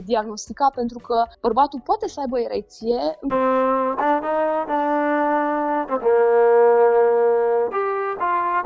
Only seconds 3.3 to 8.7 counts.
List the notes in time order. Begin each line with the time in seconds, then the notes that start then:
3.30 C4
3.99 D4
4.22 D#4
4.67 D4
5.88 C4
6.01 A#3
7.71 G4
8.19 F4